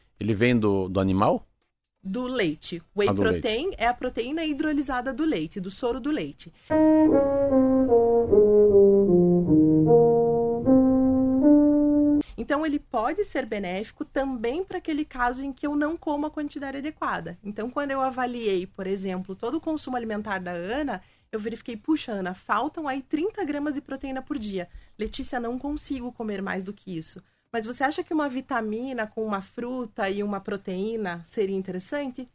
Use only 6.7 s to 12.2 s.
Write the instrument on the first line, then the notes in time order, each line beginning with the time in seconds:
tuba
6.70 D#4
7.12 C#4
7.49 C4
7.88 A#3
8.30 G#3
8.69 G3
9.07 F3
9.47 D#3
9.85 A#3
10.65 C4
11.41 D4